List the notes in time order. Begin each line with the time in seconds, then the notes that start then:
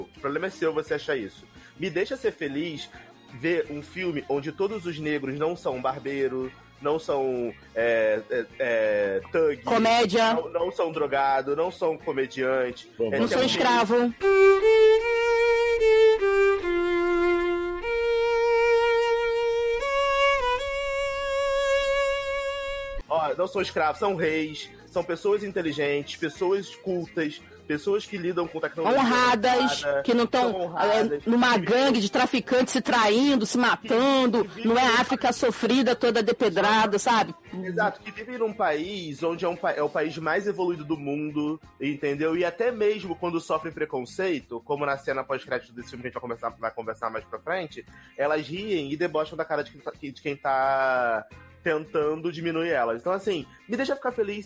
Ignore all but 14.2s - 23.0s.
14.21 G4
14.61 A4
14.99 A#4
15.79 A4
16.19 G4
16.62 F4
17.81 A#4
19.79 C#5
20.40 B4
20.58 C#5